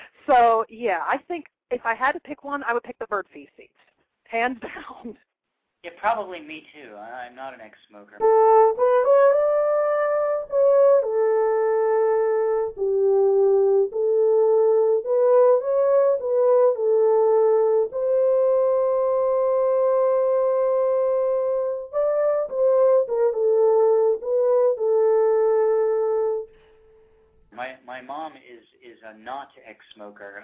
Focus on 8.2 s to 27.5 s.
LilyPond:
\new Staff \with { instrumentName = "horn" } { \time 4/4 \tempo 4 = 105 a'4 b'8 cis''8 d''2 | cis''4 a'2. | g'2 a'2 | b'4 cis''4 b'4 a'4~ |
a'4 c''2.~ | c''1 | d''4 c''4 ais'8 a'4. | b'4 a'2. | }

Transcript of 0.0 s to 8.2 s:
So yeah, I think if I had to pick one, I would pick the bird feces, hands down. Yeah, probably me too. I'm not an ex-smoker.